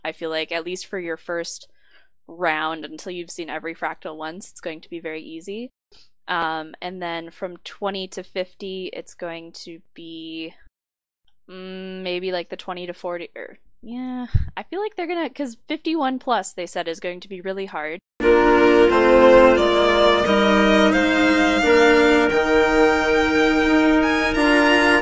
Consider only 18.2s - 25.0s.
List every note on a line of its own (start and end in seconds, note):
18.20 18.89 A#3
18.20 18.88 D4
18.20 20.24 F4
18.20 18.89 A#4
18.89 19.58 A3
18.89 19.56 C4
18.89 19.57 C5
19.56 20.25 G#3
19.56 20.24 A#3
19.56 20.25 D5
20.24 20.93 G3
20.24 21.61 D#4
20.24 20.92 A#4
20.24 20.92 D#5
20.92 21.62 G#3
20.92 21.60 C5
20.92 22.28 F5
21.61 22.31 A#3
21.61 22.29 D4
21.61 25.02 A#4
22.29 23.65 D#3
22.29 24.36 D#4
22.29 24.00 G5
23.65 24.33 D#4
24.02 24.33 G#5
24.33 25.02 D4
24.33 25.02 F4
24.33 25.02 A#5